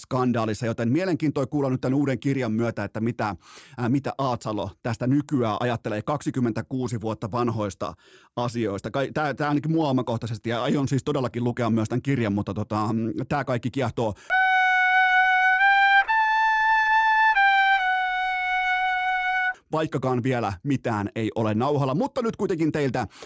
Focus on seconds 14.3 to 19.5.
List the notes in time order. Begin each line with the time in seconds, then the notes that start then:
14.30 F#5
15.59 G5
16.07 A5
17.35 G5
17.79 F#5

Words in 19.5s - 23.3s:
vaikkakaan vielä mitään ei ole nauhalla. Mutta nyt kuitenkin teiltä